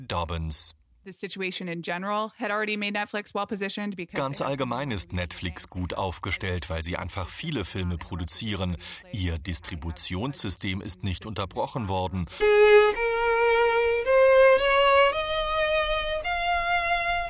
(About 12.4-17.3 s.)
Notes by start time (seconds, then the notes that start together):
12.40 G#4
12.95 A#4
14.05 C5
14.58 C#5
15.12 D#5
16.24 F5